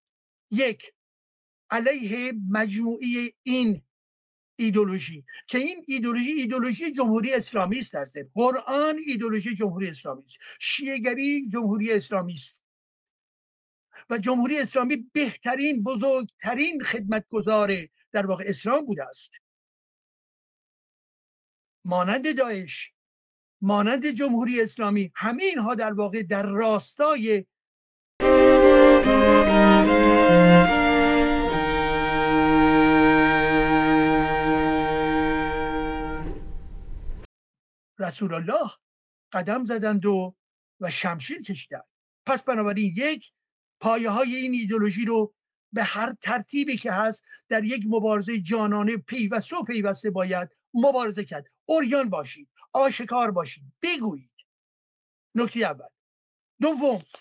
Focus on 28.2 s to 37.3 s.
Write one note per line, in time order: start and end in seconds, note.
28.20 28.60 C4
28.20 28.62 D#4
28.20 29.02 G4
28.20 29.03 C5
28.60 29.01 A#3
28.60 29.02 D4
29.02 29.44 G#3
29.02 29.22 C4
29.02 29.46 C5
29.02 29.85 D#5
29.26 29.46 D4
29.44 29.83 G3
29.44 30.69 D#4
29.44 29.85 A#4
29.83 30.24 G#3
29.83 30.67 C5
29.83 31.51 F5
30.28 30.65 F3
30.65 31.48 A#3
30.65 31.48 D4
30.65 36.23 A#4
31.48 36.25 D#3
31.48 36.20 D#4
31.48 36.23 G5